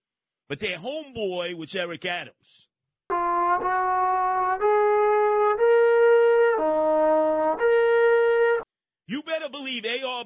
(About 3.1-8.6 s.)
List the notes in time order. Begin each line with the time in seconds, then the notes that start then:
3.10 F4
3.61 F#4
4.60 G#4
5.58 A#4
6.57 D#4
7.59 A#4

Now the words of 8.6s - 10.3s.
You better believe A.R.